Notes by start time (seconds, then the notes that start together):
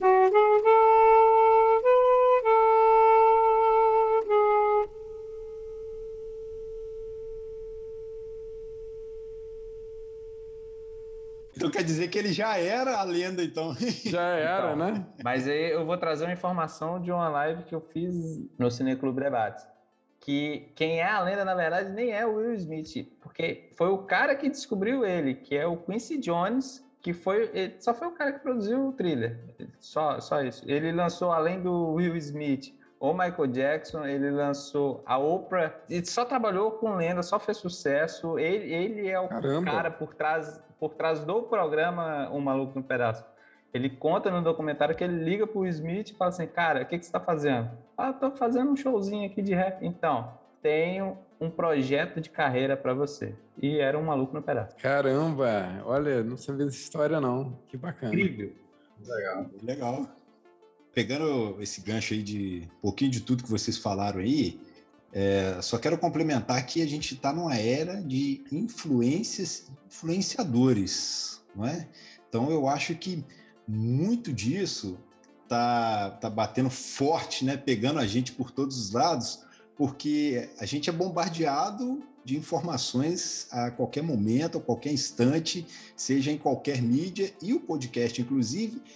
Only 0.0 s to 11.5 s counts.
0.01 F#4
0.30 G#4
0.62 A4
1.82 B4
2.41 A4
4.25 G#4
4.85 A4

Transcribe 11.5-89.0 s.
Então quer dizer que ele já era a lenda, então. Já era, então, né? Mas aí eu vou trazer uma informação de uma live que eu fiz no Cineclube Debates. Que quem é a lenda, na verdade, nem é o Will Smith, porque foi o cara que descobriu ele, que é o Quincy Jones, que foi. Só foi o cara que produziu o thriller. Só, só isso. Ele lançou, além do Will Smith, o Michael Jackson, ele lançou a Oprah, ele só trabalhou com lenda, só fez sucesso. Ele, ele é o Caramba. cara por trás, por trás do programa O Maluco no Pedaço. Ele conta no documentário que ele liga pro Smith e fala assim, cara, o que, que você está fazendo? Ah, tô fazendo um showzinho aqui de rap. Então, tenho um projeto de carreira para você. E era um maluco no pedaço. Caramba, olha, não sabia dessa história não. Que bacana. Incrível. Legal. Legal pegando esse gancho aí de um pouquinho de tudo que vocês falaram aí, é, só quero complementar que a gente está numa era de influências, influenciadores, não é? Então eu acho que muito disso tá, tá batendo forte, né? Pegando a gente por todos os lados, porque a gente é bombardeado de informações a qualquer momento, a qualquer instante, seja em qualquer mídia, e o podcast, inclusive,